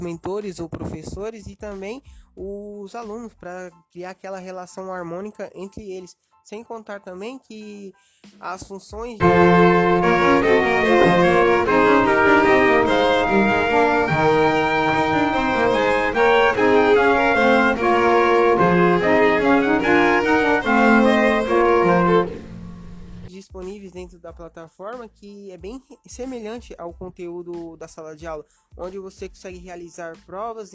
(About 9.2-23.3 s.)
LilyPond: <<
  \new Staff \with { instrumentName = "trumpet" } { \time 4/4 \tempo 4 = 147 c''2 cis''4 dis''4~ | dis''4 cis''4 c''4 ais'4 | dis''4 f''2. | g''1 |
gis''4 g''4 gis''8 g''8 f''4~ | f''4 cis''2 c''4 | dis''4 f''8 fis''8 gis''4 fis''4 | f''4 dis''4 cis''4 c''4 | }
  \new Staff \with { instrumentName = "violin" } { \time 4/4 a'2 ais'4 a'8 ais'8 | c''4. ais'8 gis'4 g'4~ | g'4 c''4 ais'2~ | ais'2. c''4~ |
c''4 cis''4 gis'4. ais'8 | c''4 ais'2 gis'4~ | gis'2 ais'2 | c''2~ c''8 ais'4 a'8 | }
  \new Staff \with { instrumentName = "saxophone" } { \time 4/4 f'2. fis'4 | f'2 dis'2~ | dis'2. d'4 | dis'1~ |
dis'4 ais'4 dis'4 cis'4 | c'4 f'2. | dis'4 cis'8 dis'8 f'4 dis'8 d'8 | c'2 f'2 | }
  \new Staff \with { instrumentName = "double bass" } { \time 4/4 f2 ais8 cis'8 c'8 ais8 | a8 f8 ais4 c'8 cis'8 dis'8 d'8 | c'8 ais8 gis4 g8 gis8 ais4 | dis2 dis'8 d'8 c'8 ais8 |
gis4 ais4 c'4 cis'4 | a4 ais2 f4 | c'4 cis'4 d'4 dis'4 | a2 ais4 f4 | }
>>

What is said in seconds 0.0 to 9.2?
mentores ou professores e também os alunos para criar aquela relação harmônica entre eles. Sem contar também que as funções